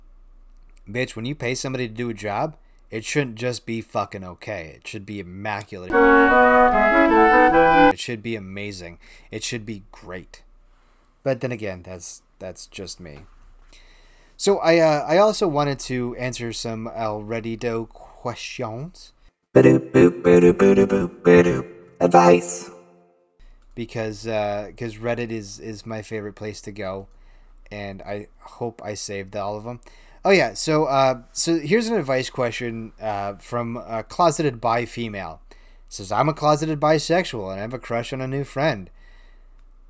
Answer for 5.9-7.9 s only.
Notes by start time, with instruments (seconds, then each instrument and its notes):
5.90 bassoon A#3, clarinet C#4, oboe F#4, flute C#5
6.27 bassoon B3, clarinet B3, flute D#5
6.71 bassoon G#3, oboe G#4, flute E5
6.90 bassoon C#4, clarinet E4
7.08 bassoon A3, oboe A4
7.14 flute F#5
7.29 bassoon B3, clarinet D#4
7.49 bassoon E3, clarinet E4, oboe B4, flute G5
7.72 clarinet D4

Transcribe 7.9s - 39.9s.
It should be amazing. It should be great. But then again, that's that's just me. So I uh, I also wanted to answer some Already-Do questions. Advice. Because because uh, Reddit is is my favorite place to go and I hope I saved all of them. Oh yeah, so uh, so here's an advice question uh, from a closeted bi female. It says I'm a closeted bisexual and I have a crush on a new friend.